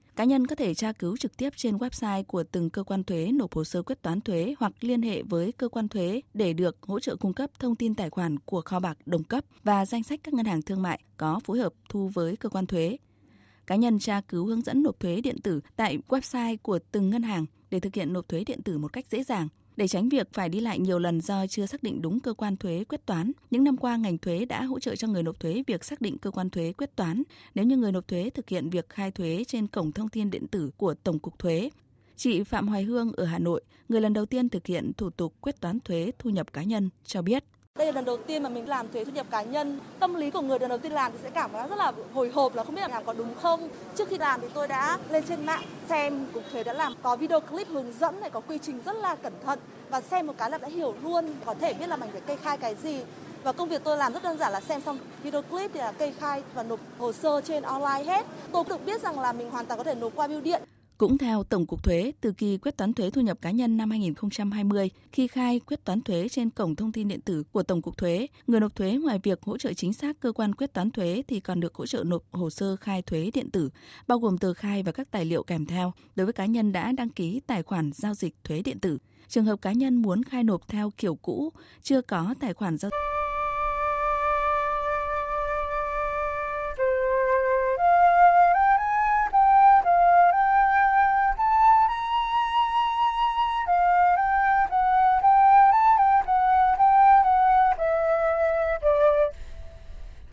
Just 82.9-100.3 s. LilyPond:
\new Staff \with { instrumentName = "flute" } { \time 4/4 \tempo 4 = 117 d''1~ | d''2.~ d''8 c''8~ | c''4. f''4. g''8 gis''8~ | gis''8 g''4 f''4 g''4.~ |
g''8 a''4 ais''2~ ais''8~ | ais''4 f''4 g''4 fis''4 | g''4 a''8 g''8 fis''4 g''4 | fis''4 e''2 d''4 | }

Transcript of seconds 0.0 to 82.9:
Cá nhân có thể tra cứu trực tiếp trên website của từng cơ quan thuế nộp hồ sơ quyết toán thuế hoặc liên hệ với cơ quan thuế để được hỗ trợ cung cấp thông tin tài khoản của kho bạc đồng cấp và danh sách các ngân hàng thương mại có phối hợp thu với cơ quan thuế. Cá nhân tra cứu hướng dẫn nộp thuế điện tử tại website của từng ngân hàng để thực hiện nộp thuế điện tử một cách dễ dàng để tránh việc phải đi lại nhiều lần do chưa xác định đúng cơ quan thuế quyết toán, những năm qua ngành thuế đã hỗ trợ cho người nộp thuế việc xác định cơ quan thuế quyết toán nếu như người nộp thuế thực hiện việc khai thuế trên cổng thông tin điện tử của Tổng cục Thuế. Chị Phạm Hoài Hương ở Hà Nội, người lần đầu tiên thực hiện thủ tục quyết toán thuế thu nhập cá nhân, cho biết. Đây là lần đầu tiên mà mình làm thuế thu nhập cá nhân. Tâm lý của người lần đầu tiên làm thì sẽ cảm thấy rất là hồi hộp là không biết là làm có đúng không. Trước khi làm thì tôi đã lên trên mạng xem cục thuế đã làm có video clip hướng dẫn này có quy trình rất là cẩn thận và xem một cái là đã hiểu luôn có thể biết là mình phải kê khai cái gì và công việc tôi làm rất đơn giản là xem xong video clip thì là kê khai và nộp hồ sơ trên online hết. Tôi được biết rằng là mình hoàn toàn có thể nộp qua bưu điện. Cũng theo Tổng cục Thuế, từ kỳ quyết toán thuế thu nhập cá nhân năm 2020, khi khai quyết toán thuế trên cổng thông tin điện tử của Tổng cục Thuế, người nộp thuế ngoài việc hỗ trợ chính xác cơ quan quyết toán thuế thì còn được hỗ trợ nộp hồ sơ khai thuế điện tử, bao gồm tờ khai và các tài liệu kèm theo đối với cá nhân đã đăng ký tài khoản giao dịch thuế điện tử. Trường hợp cá nhân muốn khai nộp theo kiểu cũ, chưa có tài khoản giao